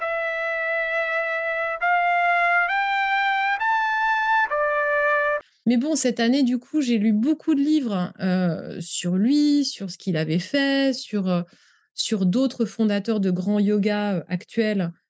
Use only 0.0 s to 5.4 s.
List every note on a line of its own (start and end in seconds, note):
0.00 1.79 E5
1.80 2.68 F5
2.68 3.57 G5
3.59 4.49 A5
4.49 5.39 D5